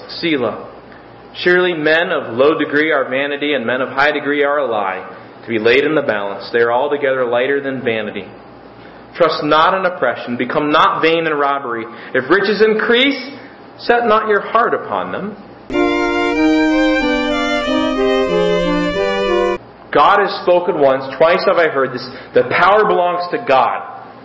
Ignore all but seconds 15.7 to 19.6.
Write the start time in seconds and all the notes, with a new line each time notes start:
15.70 D4 F4 A#4 F5
16.33 D#4 G5
16.69 C5
16.97 B3 D4 D5
17.30 F5
17.64 C4 D#4 D#5
17.95 G4 C5
18.27 F3 G#4 D5
18.62 D4
18.94 G3 G4 B4
19.25 F4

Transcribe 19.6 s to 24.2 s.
God has spoken once, twice have I heard this. The power belongs to God.